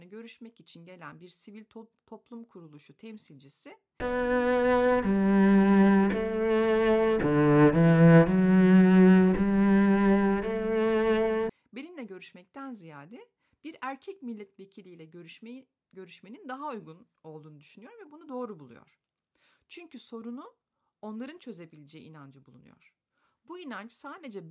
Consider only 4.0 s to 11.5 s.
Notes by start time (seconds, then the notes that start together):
4.00 B3
5.03 G3
6.12 A3
7.22 D3
7.73 E3
8.26 F#3
9.36 G3
10.42 A3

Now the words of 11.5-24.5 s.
benimle görüşmekten ziyade bir erkek milletvekiliyle görüşmeyi görüşmenin daha uygun olduğunu düşünüyor ve bunu doğru buluyor. Çünkü sorunu onların çözebileceği inancı bulunuyor. Bu inanç sadece